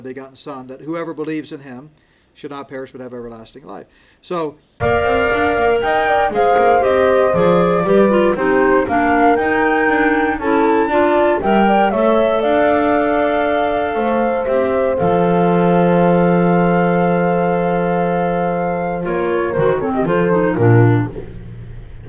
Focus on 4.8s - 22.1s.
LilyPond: <<
  \new Staff \with { instrumentName = "flute" } { \time 4/4 \tempo 4 = 118 f''2 g''4 f''4 | dis''4 d''2 c''4 | f''4 g''2 a''4~ | a''4 g''4 e''4 f''4~ |
f''2. e''4 | f''1~ | f''1 | cis''4 c''8 cis''16 dis''16 c''4 ais'4 | }
  \new Staff \with { instrumentName = "horn" } { \time 4/4 d''2 dis''8 d''8 c''4~ | c''2 b'4 g'4 | ais'2. a'4 | d''4 e''8 d''8 cis''4 d''4~ |
d''2 c''2~ | c''1~ | c''1~ | c''8 ais'4 a'16 g'16 a'4 f'4 | }
  \new Staff \with { instrumentName = "clarinet" } { \time 4/4 ais'2. gis'4 | g'4 gis'4 g'8 f'8 dis'4 | d'4 dis'2 e'4 | f'4 ais'4 a'2~ |
a'2. g'4 | a'1~ | a'1 | f'4 fis'8 c'8 f'8 dis'8 d'4 | }
  \new Staff \with { instrumentName = "double bass" } { \time 4/4 ais8 c'8 d'8 ais8 dis'4 gis8 ais8 | c'4 f4 g4 c'4 | ais4 dis'4 d'4 cis'4 | d'4 g4 a4 d'4~ |
d'2 a4 c'4 | f1~ | f1 | ais4 dis4 f4 ais,4 | }
>>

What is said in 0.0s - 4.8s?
begotten Son, that whoever believes in him should not perish but have everlasting life. So,